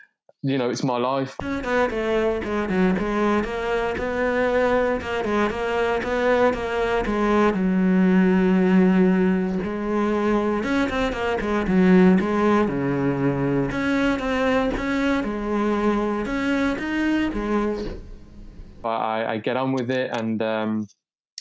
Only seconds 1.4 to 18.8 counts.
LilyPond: \new Staff \with { instrumentName = "cello" } { \time 4/4 \tempo 4 = 117 cis'8 b8 a4 gis8 fis8 gis4 | ais4 b2 ais8 gis8 | ais4 b4 ais4 gis4 | fis1 |
gis2 cis'8 c'8 ais8 gis8 | fis4 gis4 cis2 | cis'4 c'4 cis'4 gis4~ | gis4 cis'4 dis'4 gis4 | }